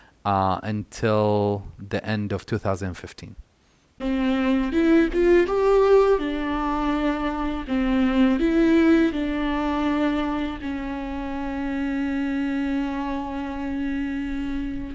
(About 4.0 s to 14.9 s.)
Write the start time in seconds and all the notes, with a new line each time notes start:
4.00 C4
4.72 E4
5.13 F4
5.46 G4
6.19 D4
7.67 C4
8.39 E4
9.12 D4
10.61 C#4